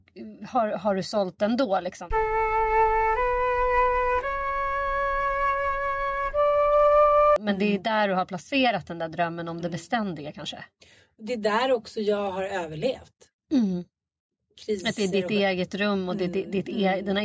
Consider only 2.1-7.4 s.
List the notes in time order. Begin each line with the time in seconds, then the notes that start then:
2.11 A4
3.15 B4
4.21 C#5
6.32 D5